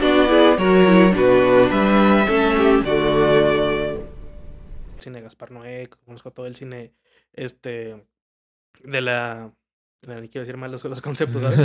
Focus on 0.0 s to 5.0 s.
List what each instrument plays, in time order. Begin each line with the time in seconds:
0.00 cello B3, viola D4, violin F#4 D5
0.27 viola E4, violin G#4
0.57 cello F#3, viola F#4, violin A#4 C#5
0.87 viola E4
1.10 cello B2, viola D4, violin F#4
1.16 violin B4
1.69 cello G3, violin B4 E5
2.27 cello A3, viola C#4, violin A4
2.57 violin G4
2.81 cello D3, violin F#4 D5
2.87 viola A3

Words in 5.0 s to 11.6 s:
cine de Gaspar Noé, conozco todo el cine, este, de la, ni quiero decir mal los, los conceptos, ¿sabes?